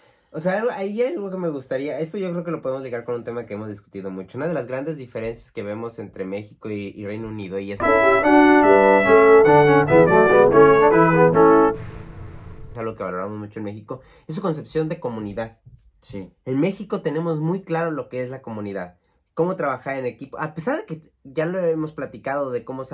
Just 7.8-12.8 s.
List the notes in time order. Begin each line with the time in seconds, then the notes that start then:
7.80 C#4 E4 A4 E5
8.01 G4
8.22 D4 F#4 F#5
8.62 G3 B4 E5
9.03 A3 C#4 A4
9.44 D3 D4 F#5
9.65 C#4
9.87 E3 B3 G#4 E5
10.06 F#3 A3 F#4 D5
10.29 G#3 B3
10.49 A3 C#4 E4 C#5
10.69 A4
10.80 D4
10.90 E3 E4 B4
11.12 B3 G#4
11.32 A3 C#4 E4 A4